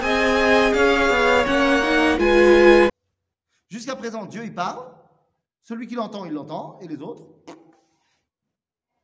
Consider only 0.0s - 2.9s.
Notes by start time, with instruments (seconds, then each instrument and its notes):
0.00 cello C4, viola G#4, violin D#5 G#5
0.73 cello C#4, violin C#5 F5
1.09 cello B3
1.45 cello A#3, viola C#4, violin F#5
1.83 viola D#4
2.18 cello G#3, viola F4, violin B4 G#5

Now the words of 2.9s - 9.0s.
Jusqu'à présent, Dieu il parle, celui qui l'entend, il l'entend, et les autres.